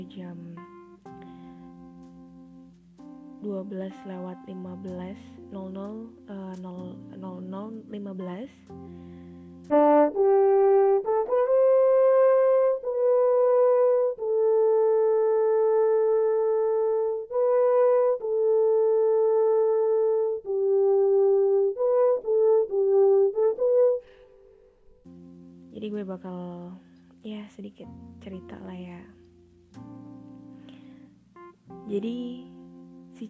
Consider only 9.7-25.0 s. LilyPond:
\new Staff \with { instrumentName = "horn" } { \time 4/4 \tempo 4 = 134 d'4 g'2 a'8 b'8 | c''2. b'4~ | b'2 a'2~ | a'1~ |
a'4 b'2 a'4~ | a'1 | g'2. b'4 | a'4 g'4. a'8 b'4 | }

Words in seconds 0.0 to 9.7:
jam 12 lewat 15 00 uh, 0, 00 15